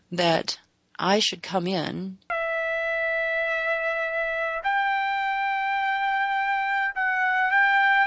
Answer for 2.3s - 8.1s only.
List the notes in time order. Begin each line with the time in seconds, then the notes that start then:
2.30 E5
4.63 G5
6.95 F#5
7.51 G5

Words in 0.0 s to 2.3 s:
that I should come in